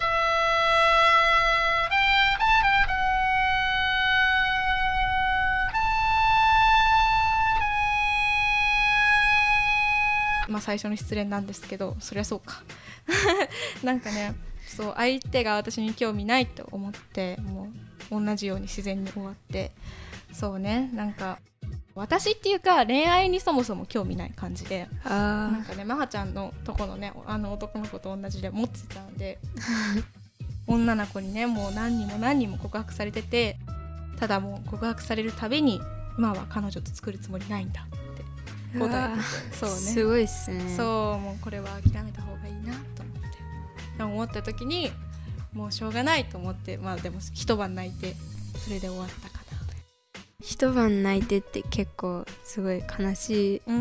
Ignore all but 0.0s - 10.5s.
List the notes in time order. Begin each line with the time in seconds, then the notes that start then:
0.00 E5
1.90 G5
2.39 A5
2.62 G5
2.87 F#5
5.73 A5
7.60 G#5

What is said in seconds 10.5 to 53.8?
まあ、最初の失恋なんですけどそりゃそうか。なんかねそう相手が私に興味ないと思ってもう同じように自然に終わって。そうね。なんか私っていうか恋愛にそもそも興味ない感じで。なんあかねマハちゃんのとこのねあの男の子と同じで持ってたんで女の子にねもう何人も何人も告白されててただもう告白されるたびに今は彼女と作るつもりないんだって答えててそうね。すごいっすね。そうもうこれは諦めた方がいいなと思って。思った時にもうしょうがないと思ってまあでも一晩泣いてそれで終わったか一晩泣いてって結構すごい悲しい